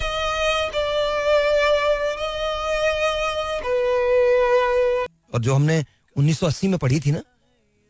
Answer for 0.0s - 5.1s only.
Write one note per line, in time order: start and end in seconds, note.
0.00 0.69 D#5
0.72 2.16 D5
2.16 3.61 D#5
3.63 5.06 B4